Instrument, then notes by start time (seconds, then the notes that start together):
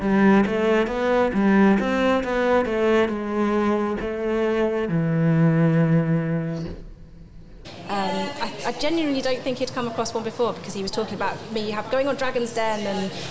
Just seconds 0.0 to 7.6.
cello
0.00 G3
0.46 A3
0.87 B3
1.34 G3
1.79 C4
2.23 B3
2.65 A3
3.08 G#3
4.00 A3
4.88 E3